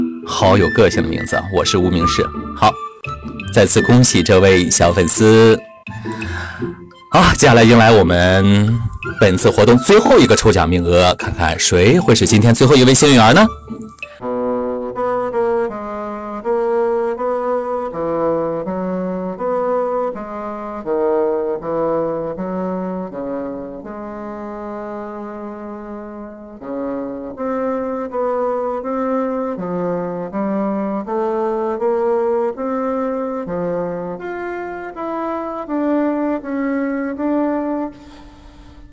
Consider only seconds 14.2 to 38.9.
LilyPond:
\new Staff \with { instrumentName = "bassoon" } { \time 4/4 \tempo 4 = 81 b,4 b8 ais8 gis4 ais4 | b4 e4 fis4 b4 | gis4 dis4 e4 fis4 | cis4 gis2.~ |
gis8. cis4 c'4 b4 c'16~ | c'8. f4 g4 a4 ais16~ | ais8. c'4~ c'16 f4 f'4 | e'4 d'4 cis'4 d'4 | }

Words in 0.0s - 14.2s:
好有个性的名字啊！我是无名氏，好，再次恭喜这位小粉丝。好，接下来迎来我们本次活动最后一个抽奖名额，看看谁会是今天最后一位幸运儿呢？